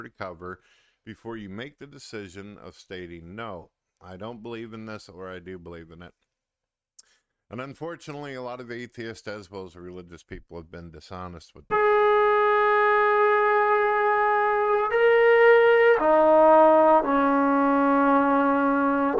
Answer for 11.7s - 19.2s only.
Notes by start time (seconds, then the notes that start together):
11.70 G#4
14.90 A#4
15.99 D#4
17.03 C#4